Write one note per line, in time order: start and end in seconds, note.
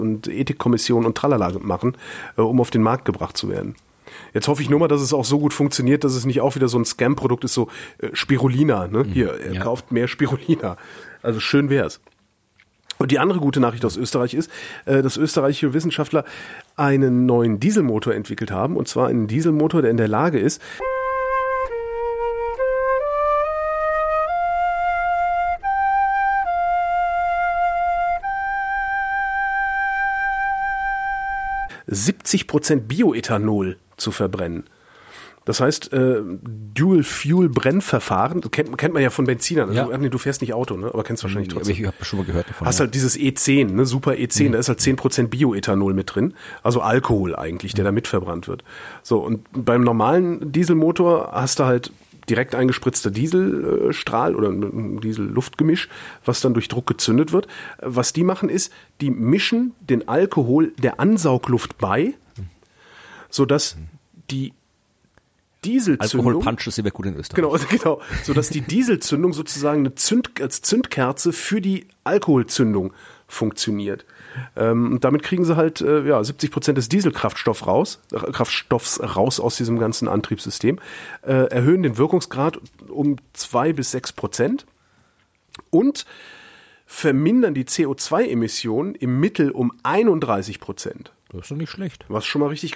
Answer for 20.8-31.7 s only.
20.80 21.67 C5
21.69 22.56 A#4
22.57 22.99 C5
22.99 23.43 D5
23.43 24.26 D#5
24.26 25.57 F5
25.62 26.45 G5
26.45 28.19 F5
28.21 31.69 G5